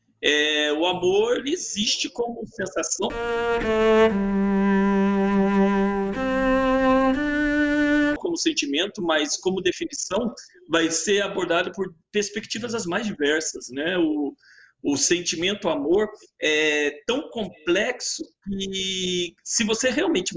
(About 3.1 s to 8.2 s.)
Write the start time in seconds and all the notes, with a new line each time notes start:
3.10 A#3
3.63 A3
4.10 G3
6.15 C4
7.14 D4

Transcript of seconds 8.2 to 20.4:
como sentimento, mas como definição vai ser abordado por perspectivas as mais diversas, né? O, o sentimento amor é tão complexo que se você realmente